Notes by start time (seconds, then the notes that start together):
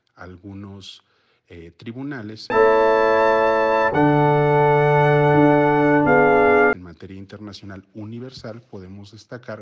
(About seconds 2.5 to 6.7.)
2.50 A3 E4 C#5 A5
3.92 D3 D4 A4 F#5
5.34 D4
6.05 B3 G#4 F5